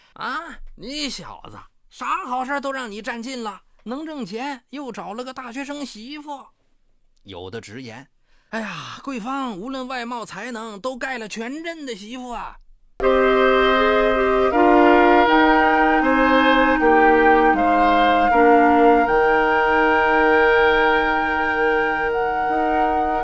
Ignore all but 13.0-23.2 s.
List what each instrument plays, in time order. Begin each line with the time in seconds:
13.00 bassoon C4, clarinet G4, oboe C5, flute D#5
13.76 clarinet G#4
14.15 clarinet G4
14.51 bassoon D4, clarinet F4, oboe A#4, flute F5
15.26 bassoon D#4, clarinet D#4, flute G5
16.00 bassoon C4, oboe C5, flute G#5
16.79 bassoon A#3, oboe G4, flute G5
17.53 bassoon G#3, oboe C5, flute F5
18.31 bassoon A#3, clarinet D4, oboe A#4
19.06 bassoon D#3, clarinet D#4, flute G5
22.11 flute F#5
22.48 bassoon D#4